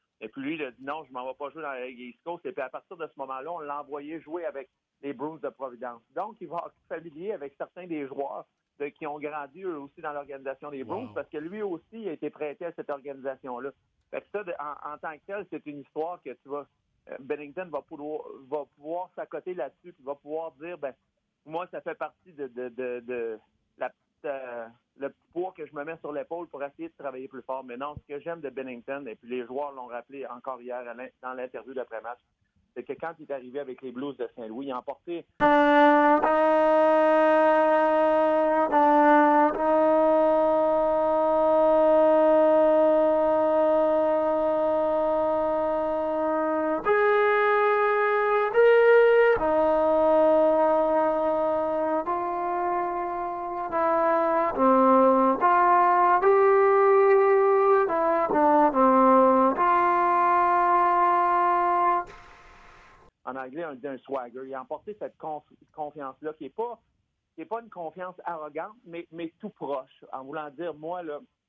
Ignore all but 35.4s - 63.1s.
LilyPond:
\new Staff \with { instrumentName = "trombone" } { \time 4/4 \tempo 4 = 72 d'4 dis'2. | d'4 dis'2.~ | dis'1~ | dis'4.~ dis'16 gis'2 ais'16~ |
ais'8. dis'2.~ dis'16 | f'2 e'4 c'4 | f'4 g'2 e'8 d'8 | c'4 f'2. | }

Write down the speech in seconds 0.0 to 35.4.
Et puis lui, il a dit non, je ne m'en vais pas jouer dans la Ligue East Coast. Et puis à partir de ce moment-là, on l'a envoyé jouer avec les Bruins de Providence. Donc, il va être familier avec certains des joueurs qui ont grandi eux aussi dans l'organisation des Bruins parce que lui aussi a été prêté à cette organisation-là. Fait que ça, en, tant que tel, c'est une histoire que tu vas euh, Bennington va pouvoir, va pouvoir s'accoter là-dessus, puis va pouvoir dire, ben, moi, ça fait partie de, de, de, la, euh, le poids que je me mets sur l'épaule pour essayer de travailler plus fort. Mais non, ce que j'aime de Bennington, et puis les joueurs l'ont rappelé encore hier dans l'interview d'après-match, c'est que quand il est arrivé avec les Blues de Saint-Louis, il a emporté,